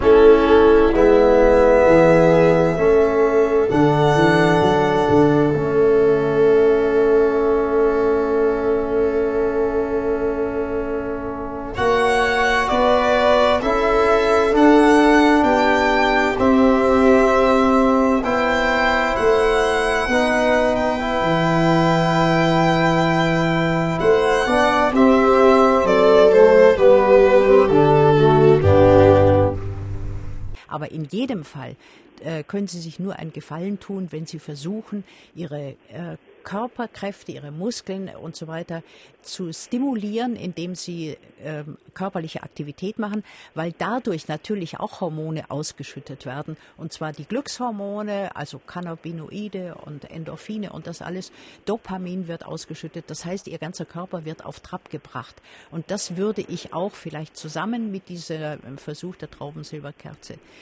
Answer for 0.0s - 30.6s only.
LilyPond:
<<
  \new Staff \with { instrumentName = "violin" } { \time 4/4 \tempo 4 = 65 a'4 e''2. | fis''2 e''2~ | e''1~ | e''8. fis''4 d''4 e''4 fis''16~ |
fis''8. g''4 e''2 g''16~ | g''8. fis''4.~ fis''16 g''4.~ | g''2 fis''4 e''4 | d''8 c''8 b'4 a'4 g'4 | }
  \new Staff \with { instrumentName = "viola" } { \time 4/4 e'2 gis'4 a'4~ | a'1~ | a'1~ | a'8. cis''4 b'4 a'4~ a'16~ |
a'8. g'2. c''16~ | c''4.~ c''16 b'2~ b'16~ | b'2 c''8 d''8 g'4 | a'4 g'4. fis'8 d'4 | }
  \new Staff \with { instrumentName = "trombone" } { \time 4/4 cis'4 b2 cis'4 | d'2 cis'2~ | cis'1~ | cis'8. fis'2 e'4 d'16~ |
d'4.~ d'16 c'2 e'16~ | e'4.~ e'16 dis'4 e'4~ e'16~ | e'2~ e'8 d'8 c'4~ | c'8 a8 b8. c'16 d'8 a8 b4 | }
  \new Staff \with { instrumentName = "tuba" } { \time 4/4 a4 gis4 e4 a4 | d8 e8 fis8 d8 a2~ | a1~ | a8. ais4 b4 cis'4 d'16~ |
d'8. b4 c'2 b16~ | b8. a4 b4~ b16 e4~ | e2 a8 b8 c'4 | fis4 g4 d4 g,4 | }
>>